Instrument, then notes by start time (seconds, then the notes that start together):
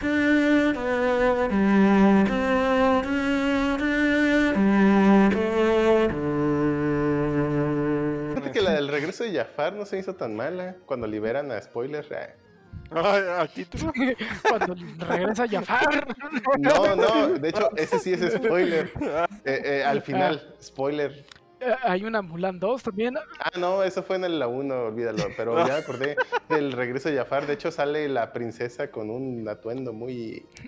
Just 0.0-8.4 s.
cello
0.01 D4
0.74 B3
1.49 G3
2.29 C4
3.04 C#4
3.79 D4
4.54 G3
5.33 A3
6.10 D3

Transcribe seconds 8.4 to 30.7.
Fíjate que la del regreso de Jafar no se hizo tan mala. Cuando liberan a spoilers. Ay, ¿Al título? Cuando regresa Jafar. No, no, de hecho, ese sí es spoiler. Eh, eh, al final, spoiler. Eh, Hay una Mulan 2 también. Ah, no, eso fue en la 1, olvídalo. Pero ya me acordé del regreso de Jafar. De hecho, sale la princesa con un atuendo muy